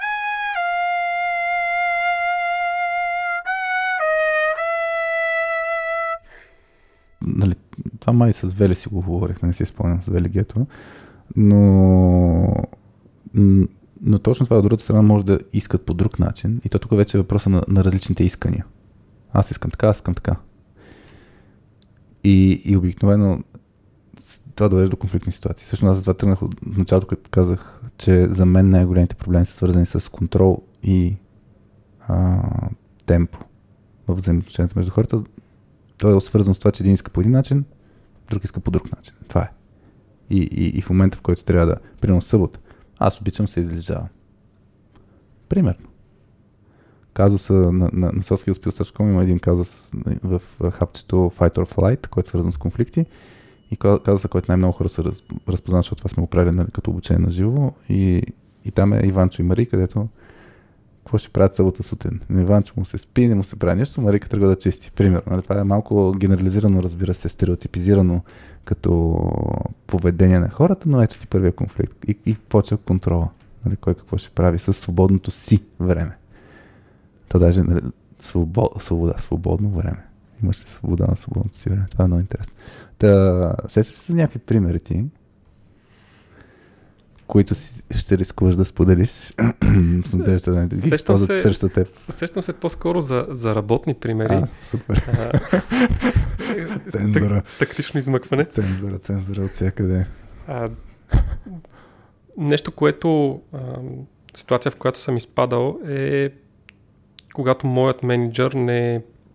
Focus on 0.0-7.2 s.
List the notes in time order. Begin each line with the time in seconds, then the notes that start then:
0.00 G#5
0.55 F5
3.45 F#5
3.99 D#5
4.56 E5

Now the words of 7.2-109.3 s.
Нали, това май с Вели си го говорихме, не си спомням с Вели Гето. Но, но точно това от другата страна може да искат по друг начин. И то тук вече е въпроса на, на различните искания. Аз искам така, аз искам така. И, и обикновено това довежда до конфликтни ситуации. Също аз за това тръгнах от началото, като казах, че за мен най-големите проблеми са свързани с контрол и а, темпо в взаимоотношенията между хората. То е свързано с това, че един иска по един начин, друг иска по друг начин. Това е. И, и, и в момента, в който трябва да, примерно събота, аз обичам се излежавам. Примерно. Казуса на, на, на soskillspills.com има един казус в хапчето Fight or Flight, който е свързан с конфликти. И казуса, който най-много хора са раз, защото това сме го правили нали, като обучение на живо. И, и там е Иванчо и Мари, където какво ще правят събота сутрин? Иванчо му се спи, не му се прави нищо, Марика тръгва да чисти. Примерно. Нали? Това е малко генерализирано, разбира се, стереотипизирано като поведение на хората, но ето ти първия конфликт. И, и почва контрола. Нали? Кой какво ще прави с свободното си време. То даже нали, свобод, свобода, свободно време. Имаш ли свобода на свободното си време? Това е много интересно. Та, се с някакви примери ти, които си, ще рискуваш да споделиш с надежда да ги използват се, срещу теб. Сещам се по-скоро за, за работни примери. А, супер. цензура. Так, тактично измъкване. Цензура, цензура от всякъде. А, нещо, което а, ситуация, в която съм изпадал е когато моят менеджер не